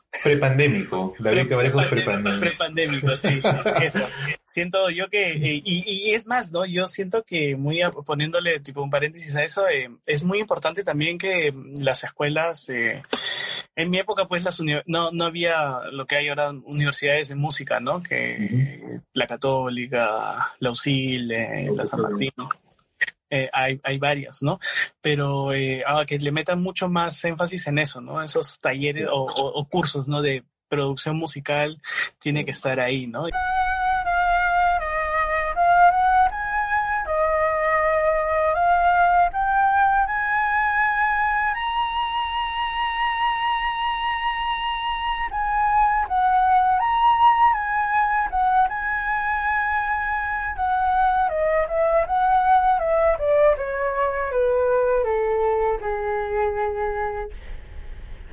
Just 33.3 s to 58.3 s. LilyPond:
\new Staff \with { instrumentName = "flute" } { \time 4/4 \tempo 4 = 80 fis''4 f''4 dis''4 f''8 fis''8 | gis''4 dis''2 f''4 | g''4 gis''2 ais''4~ | ais''1 |
gis''4 fis''4 ais''4 gis''4 | fis''8 gis''2~ gis''8 fis''4 | dis''8 e''8 fis''4 e''8 d''8 cis''4 | b'4 a'4 gis'2 | }